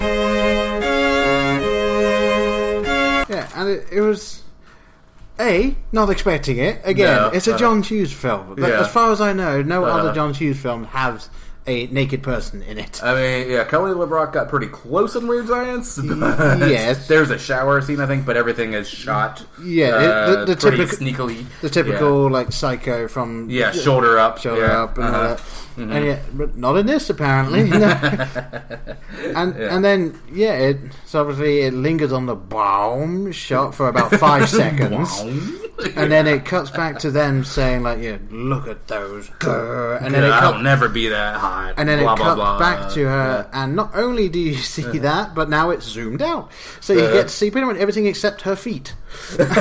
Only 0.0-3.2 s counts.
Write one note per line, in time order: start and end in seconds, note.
0.00 0.81 G#3
0.00 3.22 G#4
0.00 0.80 C5
0.00 0.80 D#5
0.80 1.23 C#4
0.80 1.61 C#5
0.80 1.58 F5
1.24 1.61 C#3
1.58 2.83 G#3
1.58 2.83 C5
1.58 2.79 D#5
2.84 3.24 C#4
2.84 3.24 C#5
2.84 3.24 F5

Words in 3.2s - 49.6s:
Yeah, and it, it was a not expecting it. Again, No, it's a uh, John Hughes film. But yeah. As far as I know, no Uh, other John Hughes film has a naked person in it. I mean, yeah, Kelly LeBrock got pretty close in Weird Science. Yes. there's a shower scene, I think, but everything is shot. Yeah, uh, the- the typical- sneakily. the typical like psycho from yeah, yeah shoulder up, shoulder yeah, up and uh-huh. that. And yeah, but not in this apparently. and Yeah. and then yeah, it so obviously it lingers on the bomb shot for about five seconds. And then it cuts back to them saying like, "Yeah, look at those," grr," and then it I'll never be that hot. and then blah, it blah, cuts blah. back to her, and not only do you see that, but now it's zoomed out, so you Uh. get to see pretty much everything except her feet.